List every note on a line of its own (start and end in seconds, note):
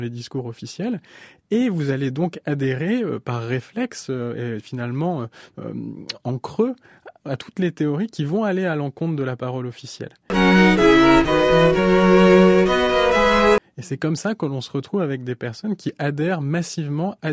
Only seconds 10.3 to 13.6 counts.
10.30 10.77 F#3
10.30 10.55 C#4
10.30 10.76 A#4
10.30 10.76 F#5
10.55 10.79 D#4
10.76 11.24 C#3
10.76 11.25 E4
10.76 10.99 G#4
10.76 11.23 E5
11.00 11.23 A#4
11.24 11.48 D#3
11.24 13.12 F#4
11.24 11.72 B4
11.24 11.71 D#5
11.51 11.74 E3
11.72 12.67 F#3
11.72 12.66 A#4
11.72 12.65 C#5
12.65 12.90 B3
12.65 13.58 B4
12.65 13.11 D#5
12.90 13.13 A#3
13.11 13.58 G#3
13.11 13.58 G#4
13.11 13.58 E5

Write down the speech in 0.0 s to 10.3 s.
les discours officiels, et vous allez donc adhérer euh, par réflexe euh, et finalement euh, en creux à toutes les théories qui vont aller à l'encontre de la parole officielle.